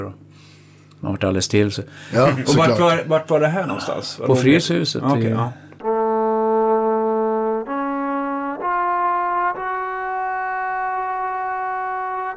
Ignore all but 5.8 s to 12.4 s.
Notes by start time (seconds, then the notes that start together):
5.80 A3
7.65 C#4
8.61 F4
9.55 F#4